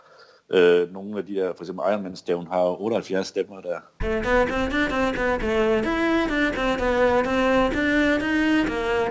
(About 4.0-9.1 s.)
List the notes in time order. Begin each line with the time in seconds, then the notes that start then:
4.02 A3
4.23 B3
4.49 C4
4.71 D4
4.90 C4
5.16 B3
5.41 A3
5.83 E4
6.29 D4
6.56 C4
6.78 B3
7.24 C4
7.74 D4
8.20 D#4
8.67 A#3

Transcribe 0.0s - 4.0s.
øh, nogle af de der, for eksempel Ironman-stævn har 78 stemmer der.